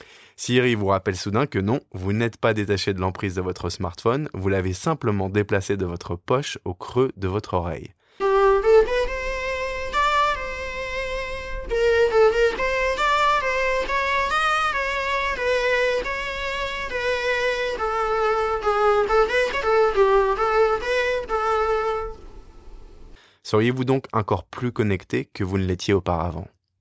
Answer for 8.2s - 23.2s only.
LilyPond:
\new Staff \with { instrumentName = "viola" } { \time 4/4 \tempo 4 = 138 g'4 a'8 b'8 c''2 | d''4 c''2. | ais'4 a'8 ais'8 c''4 d''4 | c''4 cis''4 dis''4 cis''4~ |
cis''8 b'4. cis''2 | b'2 a'2 | gis'4 a'8 b'8 cis''16 a'8. g'4 | a'4 b'4 a'2 | }